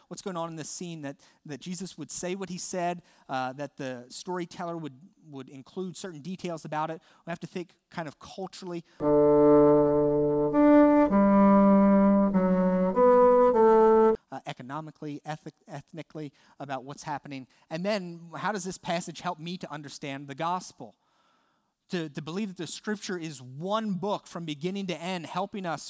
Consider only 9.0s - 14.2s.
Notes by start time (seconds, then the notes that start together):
9.00 D3
10.51 D4
11.09 G3
12.32 F#3
12.93 B3
13.52 A3